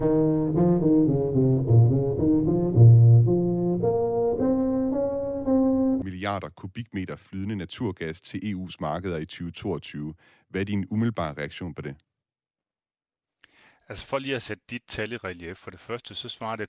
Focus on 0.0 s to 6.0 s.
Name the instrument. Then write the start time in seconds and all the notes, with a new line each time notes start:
tuba
0.00 D#3
0.55 F3
0.80 D#3
1.06 C#3
1.34 C3
1.67 A#2
1.89 C#3
2.18 D#3
2.46 F3
2.75 A#2
3.26 F3
3.82 A#3
4.39 C4
4.91 C#4
5.45 C4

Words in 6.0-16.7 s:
milliarder kubikmeter flydende naturgas til EU's markeder i 2022. Hvad er din umiddelbare reaktion på det? Altså for lige at sætte dit tal i relief, for det første, så svarer det